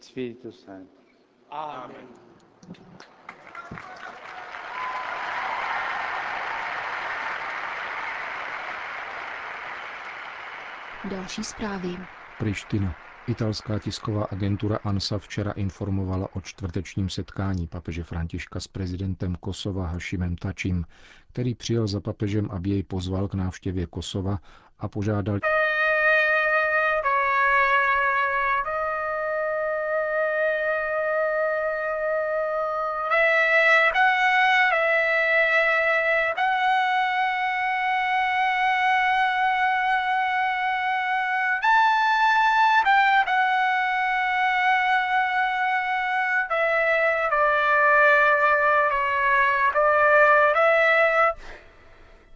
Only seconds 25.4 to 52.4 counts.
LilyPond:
\new Staff \with { instrumentName = "trumpet" } { \time 4/4 \tempo 4 = 74 dis''2 cis''2 | dis''1~ | dis''4. e''4 fis''4 e''8~ | e''4. fis''2~ fis''8~ |
fis''1 | a''4. g''8 fis''2~ | fis''2 e''4 d''4~ | d''4 cis''4 d''4 e''4 | }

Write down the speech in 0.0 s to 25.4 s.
Spiritus Sanctus. Amen. Další zprávy. Priština. Italská tisková agentura ANSA včera informovala o čtvrtečním setkání papeže Františka s prezidentem Kosova Hašimem Tačím, který přijel za papežem, aby jej pozval k návštěvě Kosova a požádal